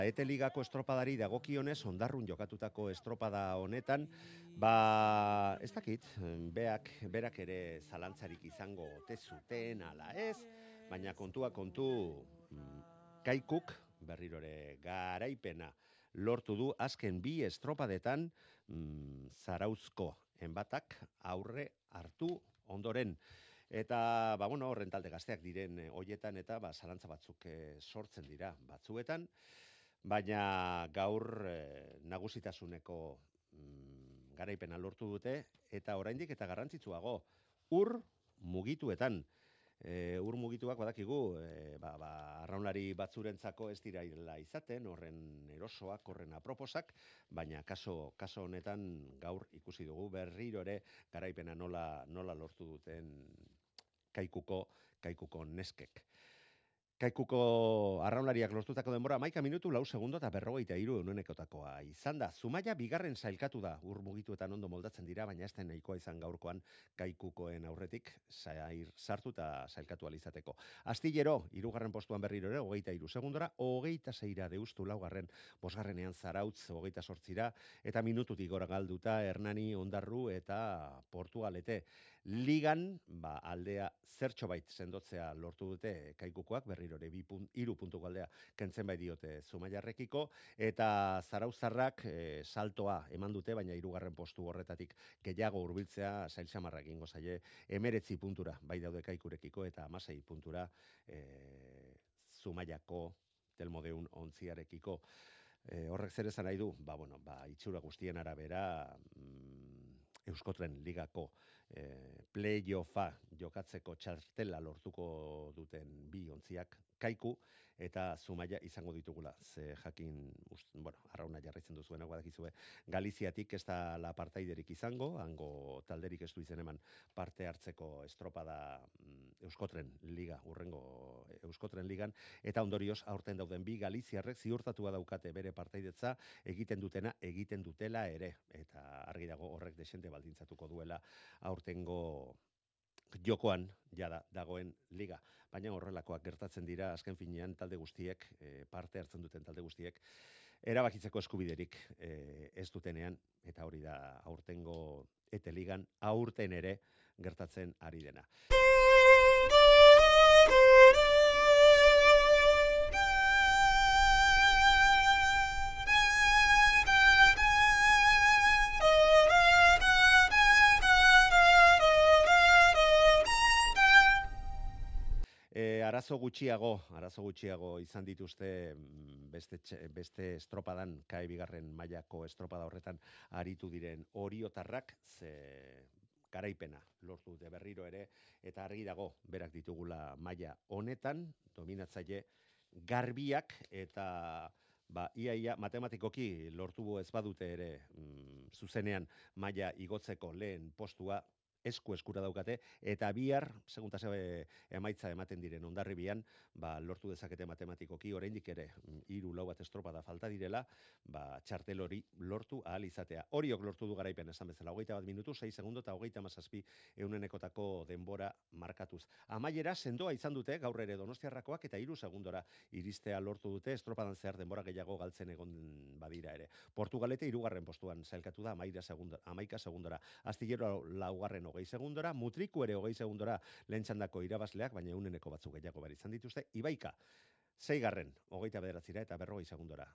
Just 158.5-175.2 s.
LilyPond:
\new Staff \with { instrumentName = "violin" } { \time 4/4 \tempo 4 = 122 c''2 d''4 dis''4 | c''4 d''2.~ | d''4 g''2.~ | g''2. gis''4~ |
gis''4 g''4 gis''2~ | gis''4 dis''4 f''4 fis''4 | gis''4 fis''4 f''4 dis''4 | f''4 dis''4 ais''4 g''4 | }